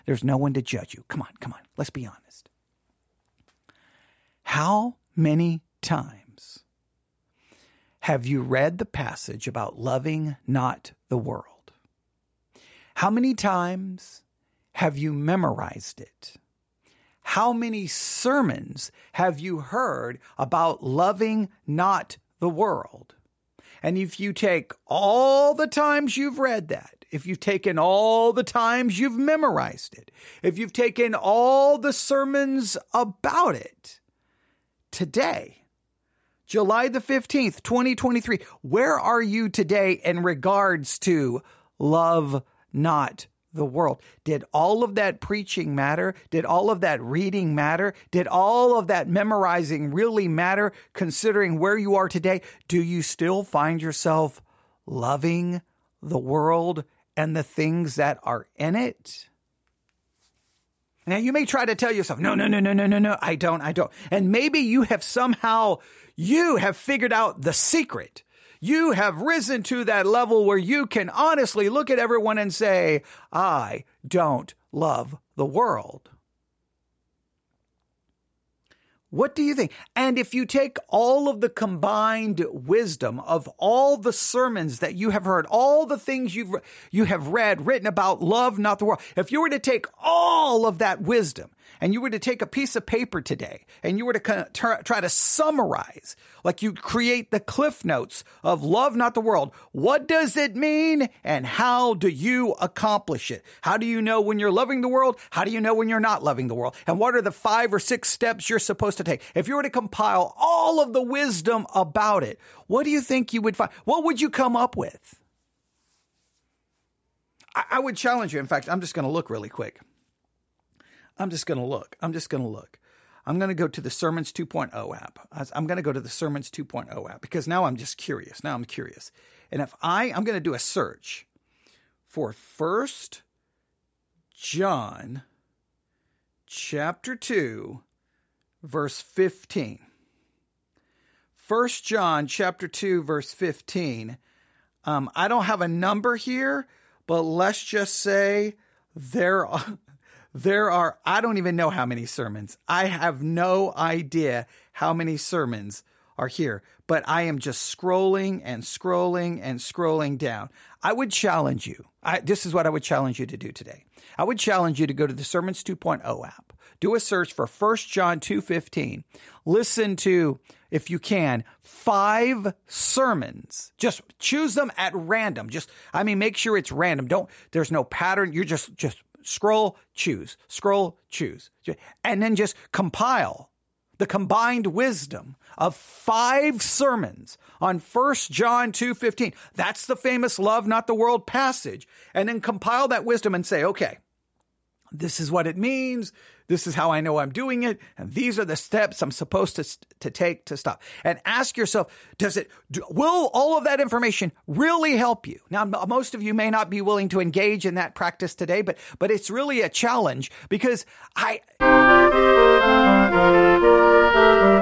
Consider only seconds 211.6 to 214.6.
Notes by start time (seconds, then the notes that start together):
211.60 C3 D#4 G4 C5
211.86 F4 D5
212.10 C4 G4 C5 D#5
212.35 A#3
212.59 A3 C4 F5
212.83 G3
213.08 F3 F4 A#4
213.32 A4
213.60 A#3 A#4 D5
214.12 A3 G4 E5
214.39 G3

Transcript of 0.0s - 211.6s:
There's no one to judge you. Come on, come on. Let's be honest. How many times have you read the passage about loving not the world? How many times have you memorized it? How many sermons have you heard about loving not the world? And if you take all the times you've read that, if you've taken all the times you've memorized it, if you've taken all the sermons about it, today, July the 15th, 2023, where are you today in regards to love not the world. Did all of that preaching matter? Did all of that reading matter? Did all of that memorizing really matter considering where you are today? Do you still find yourself loving the world and the things that are in it? Now you may try to tell yourself, no, no, no, no, no, no, no, I don't, I don't. And maybe you have somehow, you have figured out the secret you have risen to that level where you can honestly look at everyone and say, I don't love the world. What do you think? And if you take all of the combined wisdom of all the sermons that you have heard, all the things you've, you have read, written about love, not the world, if you were to take all of that wisdom and you were to take a piece of paper today and you were to kind of try to summarize, like you create the cliff notes of love, not the world. What does it mean? And how do you accomplish it? How do you know when you're loving the world? How do you know when you're not loving the world? And what are the five or six steps you're supposed to take? If you were to compile all of the wisdom about it, what do you think you would find? What would you come up with? I, I would challenge you. In fact, I'm just going to look really quick. I'm just going to look. I'm just going to look. I'm going to go to the Sermons 2.0 app. I'm going to go to the Sermons 2.0 app because now I'm just curious. Now I'm curious. And if I, I'm going to do a search for First John chapter 2, verse 15. First John chapter 2, verse 15. Um, I don't have a number here, but let's just say there are, there are, I don't even know how many sermons. I have no idea how many sermons are here, but I am just scrolling and scrolling and scrolling down. I would challenge you. I, this is what I would challenge you to do today. I would challenge you to go to the Sermons 2.0 app. Do a search for 1 John 2.15. Listen to, if you can, five sermons. Just choose them at random. Just, I mean, make sure it's random. Don't, there's no pattern. You're just, just scroll, choose, scroll, choose, and then just compile the combined wisdom of five sermons on 1 John 2:15. That's the famous love not the world passage. And then compile that wisdom and say, "Okay, this is what it means. This is how I know I'm doing it. And these are the steps I'm supposed to, to take to stop. And ask yourself, does it, do, will all of that information really help you? Now, most of you may not be willing to engage in that practice today, but, but it's really a challenge because I,